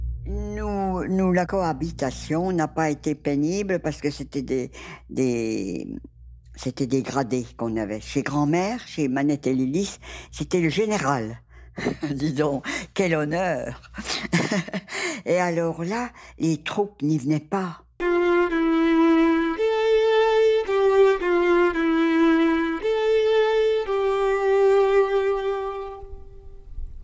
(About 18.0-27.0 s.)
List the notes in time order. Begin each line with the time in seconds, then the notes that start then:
18.00 F4
18.50 E4
19.57 A4
20.66 G4
21.20 F4
21.74 E4
22.82 A4
23.85 G4